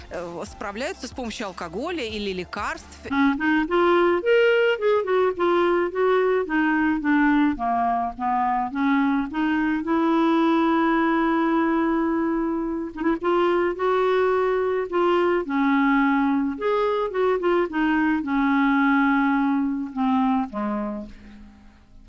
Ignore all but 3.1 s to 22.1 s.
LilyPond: \new Staff \with { instrumentName = "clarinet" } { \time 4/4 \tempo 4 = 107 cis'8 dis'8 f'4 ais'4 gis'8 fis'8 | f'4 fis'4 dis'4 d'4 | ais4 b4 cis'4 dis'4 | e'1~ |
e'4. dis'16 e'16 f'4 fis'4~ | fis'4 f'4 cis'2 | gis'4 fis'8 f'8 dis'4 cis'4~ | cis'2 c'4 gis4 | }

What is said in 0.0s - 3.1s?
э, справляются с помощью алкоголя или лекарств.